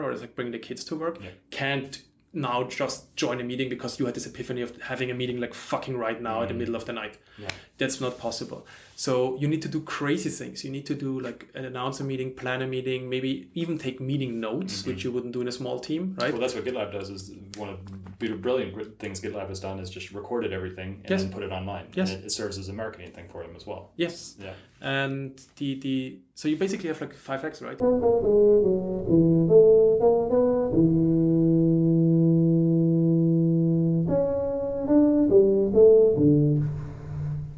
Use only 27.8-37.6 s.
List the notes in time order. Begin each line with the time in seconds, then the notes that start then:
27.80 B3
28.01 A#3
28.23 G#3
28.62 F#3
29.08 E3
29.48 A3
30.00 A#3
30.30 B3
30.73 E3
34.08 C#4
34.87 D4
35.30 G3
35.74 A3
36.16 D3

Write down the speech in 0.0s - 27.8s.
or is like bringing the kids to work, can't now just join a meeting because you had this epiphany of having a meeting like fucking right now at the mm. middle of the night. Yeah. That's not possible. So you need to do crazy things. You need to do like an announce a meeting, plan a meeting, maybe even take meeting notes, mm-hmm. which you wouldn't do in a small team, right? Well, that's what GitLab does. Is one of the brilliant things GitLab has done is just recorded everything and Yes. then put it online. Yes. And it, it serves as a marketing thing for them as well. yes. Yeah. And the the so you basically have like 5x right?